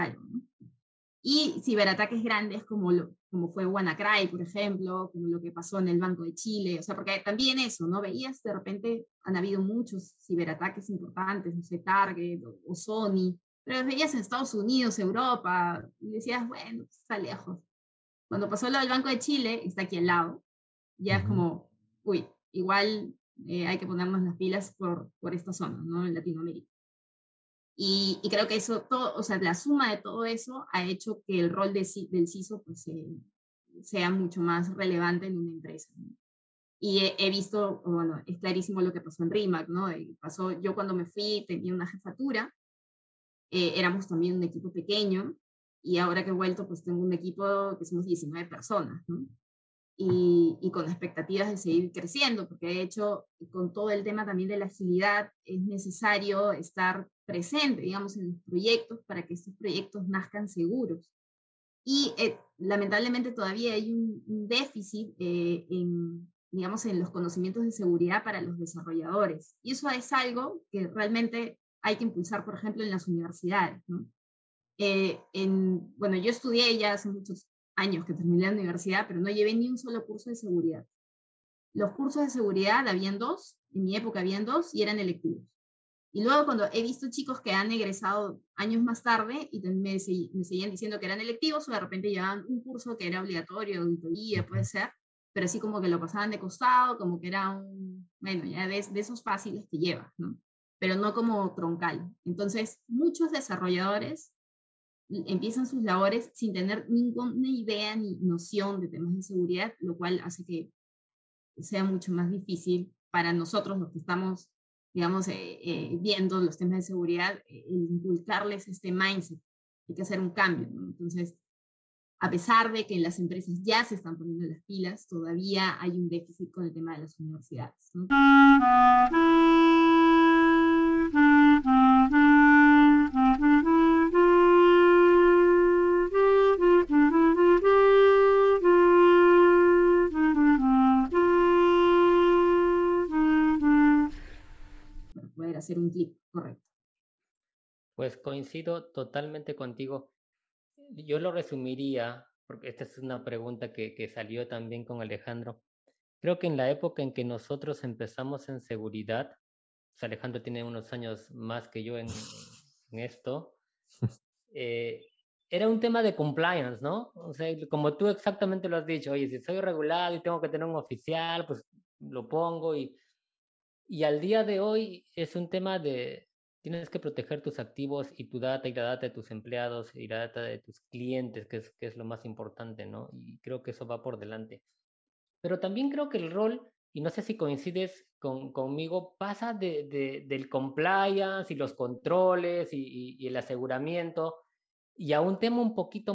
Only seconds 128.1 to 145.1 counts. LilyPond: \new Staff \with { instrumentName = "clarinet" } { \time 4/4 \tempo 4 = 120 cis'4 b4 e'2~ | e'2 d'4 c'4 | d'2 c'8 d'8 e'4 | f'1 |
g'4 f'8 d'8 e'8 f'8 g'4~ | g'4 f'2. | dis'8 d'8 c'4 f'2~ | f'2 dis'4 d'4 | }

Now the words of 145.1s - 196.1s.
para poder hacer un clic correcto. Pues coincido totalmente contigo. Yo lo resumiría, porque esta es una pregunta que, que salió también con Alejandro. Creo que en la época en que nosotros empezamos en seguridad, Alejandro tiene unos años más que yo en, esto, eh, era un tema de compliance, ¿no? O sea, como tú exactamente lo has dicho, oye, si soy regulado y tengo que tener un oficial, pues lo pongo y, y al día de hoy es un tema de, tienes que proteger tus activos y tu data y la data de tus empleados y la data de tus clientes, que es, que es lo más importante, ¿no? Y creo que eso va por delante. Pero también creo que el rol y no sé si coincides con, conmigo, pasa de, del compliance y los controles y, el aseguramiento y a un tema un poquito